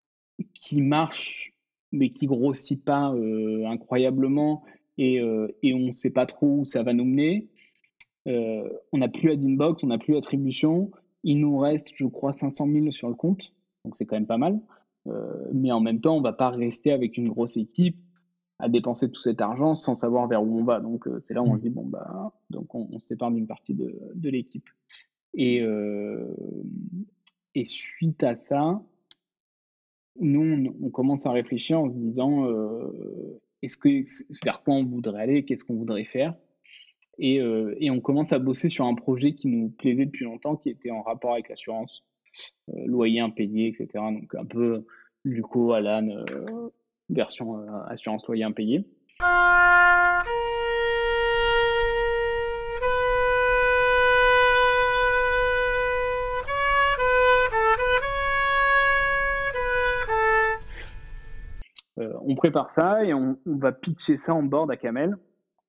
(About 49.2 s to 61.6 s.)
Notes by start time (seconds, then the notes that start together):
49.20 F4
50.25 A#4
52.80 B4
56.46 C#5
56.97 B4
57.51 A4
57.77 B4
58.01 C#5
59.53 B4
60.07 A4